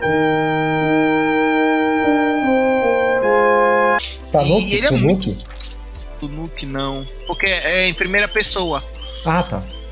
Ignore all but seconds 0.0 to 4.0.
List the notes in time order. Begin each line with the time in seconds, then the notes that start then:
0.00 D#3 D#4 A#4 G5
0.80 D#4
2.03 D4
2.41 C4 C5
2.81 A#3
3.21 G#3 F4 G#5